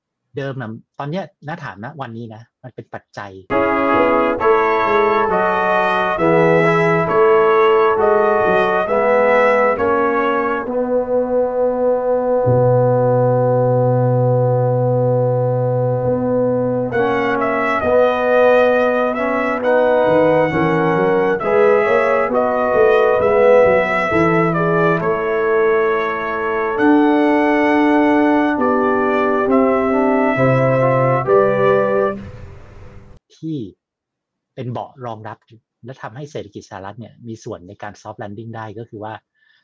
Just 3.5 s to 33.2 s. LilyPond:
<<
  \new Staff \with { instrumentName = "trumpet" } { \time 4/4 \tempo 4 = 67 gis'4 cis''4 dis''4 e''4 | cis''4 dis''4 e''4 cis''4 | dis''1~ | dis''2. fis''8 e''8 |
dis''4. e''8 fis''2 | e''4 dis''4 e''4. d''8 | cis''2 fis''2 | d''4 e''2 d''4 | }
  \new Staff \with { instrumentName = "horn" } { \time 4/4 e'4 a'2 gis'4 | a'2 gis'4 fis'4~ | fis'1~ | fis'1~ |
fis'2 b'4 ais'4 | b'8 cis''8 b'2 a'8 gis'8 | a'1 | g'2 c''4 b'4 | }
  \new Staff \with { instrumentName = "trombone" } { \time 4/4 cis'4 e'4 fis'4 b8 e'8~ | e'4 fis'4 b4 cis'4 | b1~ | b2. cis'4 |
b4. cis'8 dis'4 cis'4 | gis'4 fis'4 b4 e'4~ | e'2 d'2~ | d'4 c'8 d'8 e'8 f'8 g'4 | }
  \new Staff \with { instrumentName = "tuba" } { \time 4/4 cis'8 b8 a8 gis8 fis4 e4 | a4 gis8 fis8 gis4 ais4 | b2 b,2~ | b,2 b4 ais4 |
b2~ b8 dis8 e8 fis8 | gis8 ais8 b8 a8 gis8 fis8 e4 | a2 d'2 | b4 c'4 c4 g4 | }
>>